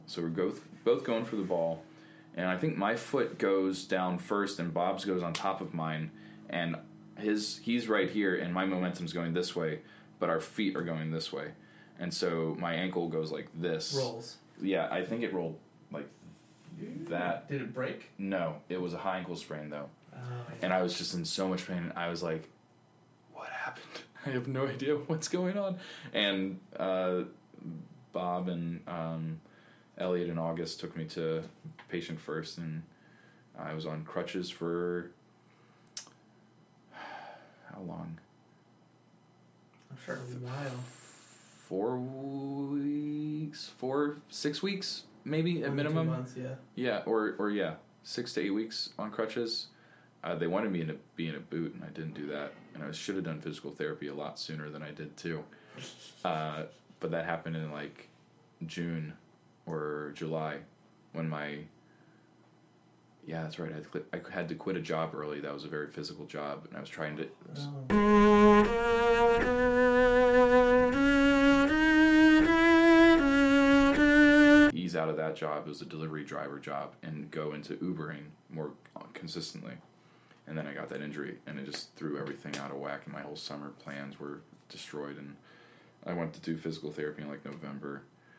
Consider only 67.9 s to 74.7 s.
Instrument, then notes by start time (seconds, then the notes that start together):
cello
67.90 G#3
68.65 A#3
69.43 B3
70.93 C#4
71.68 D#4
72.45 E4
73.19 C#4
73.96 D4